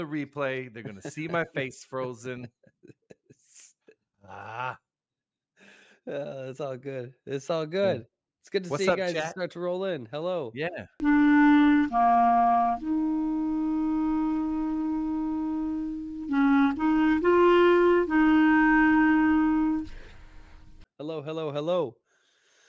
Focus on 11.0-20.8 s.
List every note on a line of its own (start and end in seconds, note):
11.00 11.88 D4
11.89 12.77 A#3
12.77 16.28 D#4
16.28 16.72 C#4
16.76 17.20 D#4
17.21 18.07 F4
18.07 19.83 D#4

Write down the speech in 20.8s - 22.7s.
hello, hello, hello.